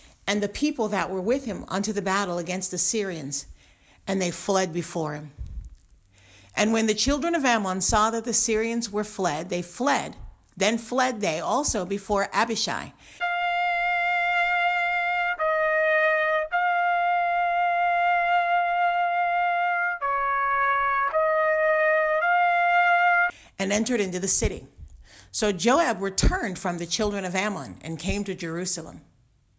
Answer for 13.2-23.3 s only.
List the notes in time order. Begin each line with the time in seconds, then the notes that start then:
13.20 F5
15.38 D#5
16.51 F5
20.00 C#5
21.12 D#5
22.20 F5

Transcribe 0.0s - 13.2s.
and the people that were with him unto the battle against the Syrians, and they fled before him. And when the children of Ammon saw that the Syrians were fled, they fled. Then fled they also before Abishai